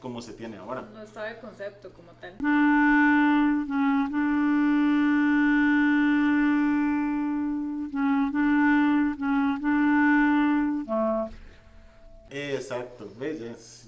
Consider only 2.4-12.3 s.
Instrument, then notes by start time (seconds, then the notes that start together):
clarinet
2.40 D4
3.66 C#4
4.09 D4
7.90 C#4
8.31 D4
9.16 C#4
9.59 D4
10.85 A3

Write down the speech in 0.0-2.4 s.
Como se tiene ahora. No estaba el concepto como tal.